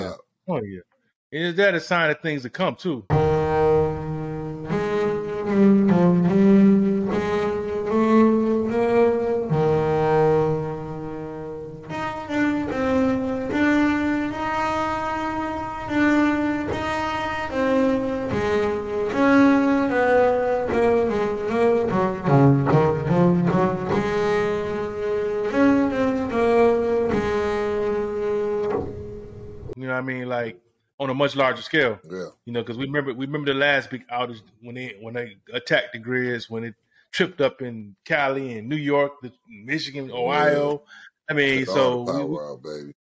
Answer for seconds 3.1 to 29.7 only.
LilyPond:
\new Staff \with { instrumentName = "double bass" } { \time 4/4 \tempo 4 = 75 dis2 gis4 g8 f8 | g4 gis4 a4 ais4 | dis2. dis'8 d'8 | c'4 d'4 dis'2 |
d'4 dis'4 c'4 gis4 | cis'4 b4 ais8 gis8 ais8 fis8 | cis8 dis8 f8 fis8 gis2 | cis'8 c'8 ais4 gis2 | }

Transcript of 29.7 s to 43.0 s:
You know what I mean? Like on a much larger scale. Yeah. You know, because we remember we remember the last big outage when they when they attacked the grids when it tripped up in Cali and New York, the, Michigan, Ohio. I mean, so power out, baby.